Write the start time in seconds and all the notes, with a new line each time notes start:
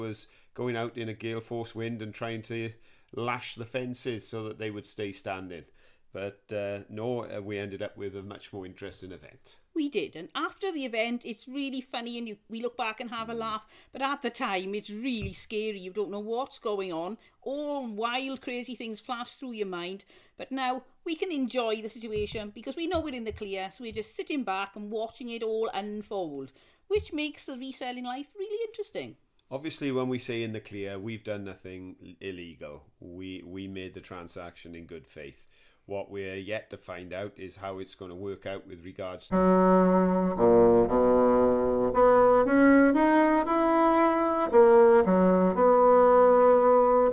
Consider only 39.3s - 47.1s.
39.31 F#3
40.36 A#2
40.87 B2
41.93 B3
42.45 C#4
42.94 D#4
43.46 E4
44.51 A#3
45.05 F#3
45.54 B3